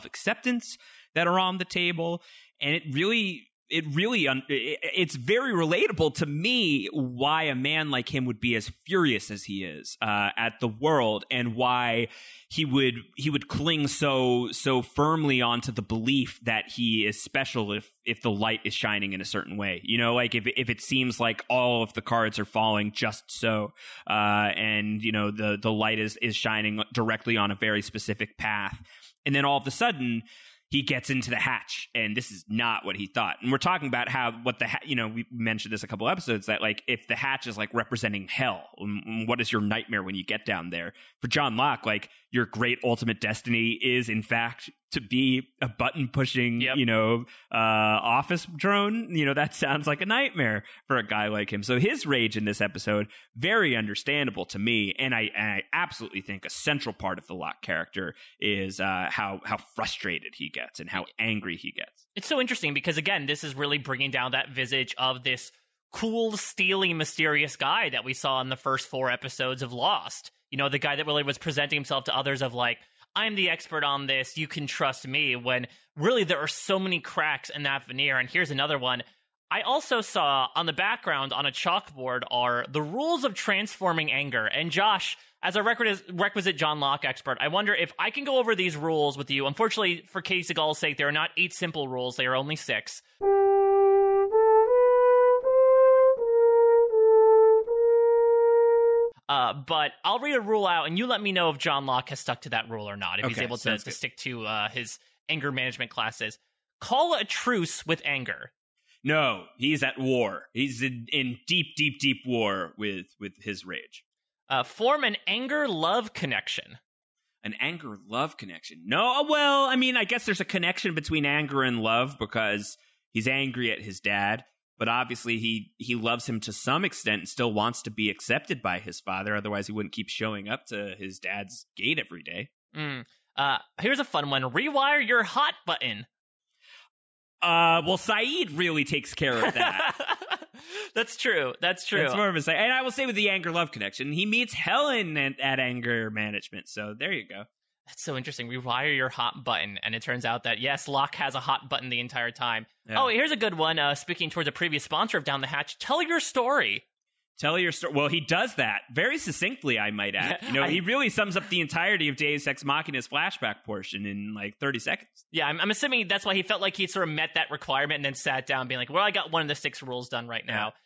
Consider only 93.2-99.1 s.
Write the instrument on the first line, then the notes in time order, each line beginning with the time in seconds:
horn
93.21 G4
94.30 A4
94.66 B4
95.43 C5
96.17 A#4
96.89 A4
97.66 A#4